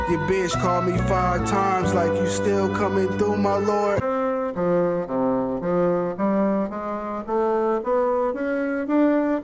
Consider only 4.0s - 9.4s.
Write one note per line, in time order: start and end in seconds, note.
4.00 4.53 C4
4.55 5.07 F3
5.07 5.60 C3
5.60 6.14 F3
6.17 6.69 G3
6.69 7.23 G#3
7.26 7.80 A3
7.83 8.33 B3
8.33 8.87 C#4
8.87 9.41 D4